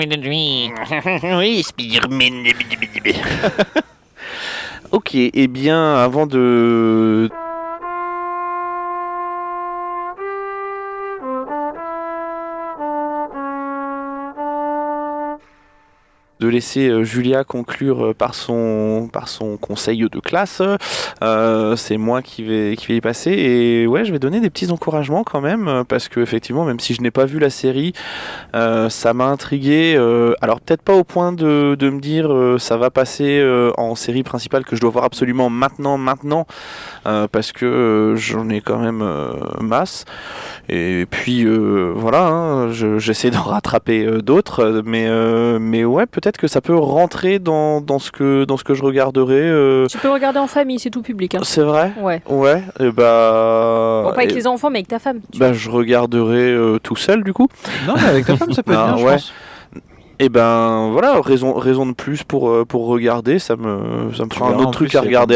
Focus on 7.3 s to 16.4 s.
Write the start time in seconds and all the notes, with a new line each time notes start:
7.30 E4
7.81 F4
10.17 G4
11.20 C4
11.48 D4
11.74 E4
12.77 D4
13.32 C#4
14.35 D4